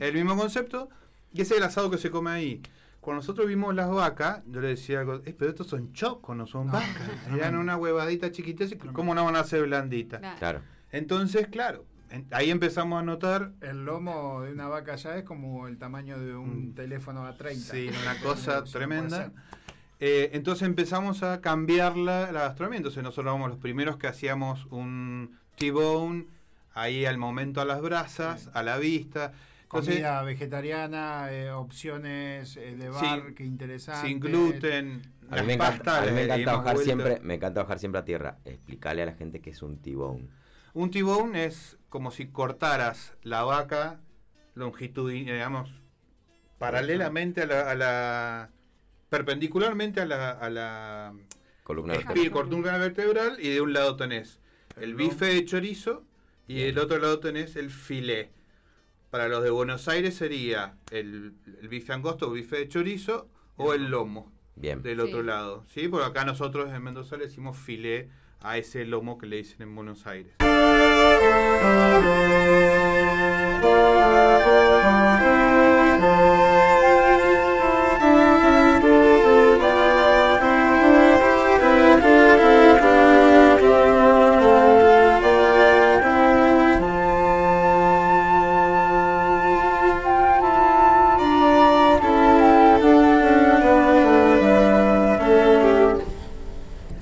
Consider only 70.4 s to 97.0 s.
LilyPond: <<
  \new Staff \with { instrumentName = "flute" } { \time 4/4 \tempo 4 = 75 f''4 e''4 a''2 | f''4 g''2 a''4 | g''8 a''2. g''8~ | g''2~ g''8 f''4.~ |
f''8 e''4 f''4 g''4.~ | g''8 a''2.~ a''8~ | a''8 g''8 a''4 ais''4 a''8 g''8 | fis''2 e''2 | }
  \new Staff \with { instrumentName = "violin" } { \time 4/4 d''4 c''2. | d''2 c''2~ | c''4. e''4 a'4 d''8~ | d''8 c''4. b'8 a'4 g'8~ |
g'4. a'4 d''4 c''8~ | c''1~ | c''2 d''4 a'4~ | a'4 b'2 a'8 g'8 | }
  \new Staff \with { instrumentName = "cello" } { \time 4/4 a'4. g'8 f'2~ | f'2 e'4 f'4~ | f'4. e'4 f'4.~ | f'8 e'4 g'8 e'8 f'8 e'8 d'8~ |
d'8 c'4. f'4. e'8~ | e'8 f'2.~ f'8~ | f'2. e'4 | d'2. cis'4 | }
  \new Staff \with { instrumentName = "bassoon" } { \time 4/4 d'4 a8 g8 f2 | ais8 a8 ais8 g8 c'4 f4 | f'4 e'8 d'8 cis'8 d'8 c'8 b8~ | b8 c'8 d'8 e'8 c'8 d'8 c'8 b8~ |
b8 c'4 a4 ais4 c'8~ | c'8 f2.~ f8 | f'4 e'4 d'4 cis'4 | d'8 cis'8 b8 a8 g4 a4 | }
>>